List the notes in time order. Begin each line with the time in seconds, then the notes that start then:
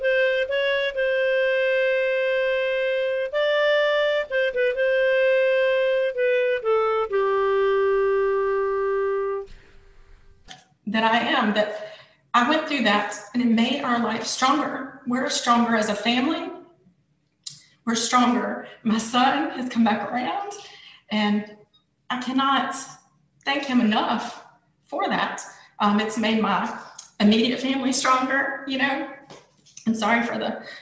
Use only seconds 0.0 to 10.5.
0.00 C5
0.48 C#5
0.94 C5
3.32 D5
4.29 C5
4.54 B4
4.75 C5
6.14 B4
6.62 A4
7.10 G4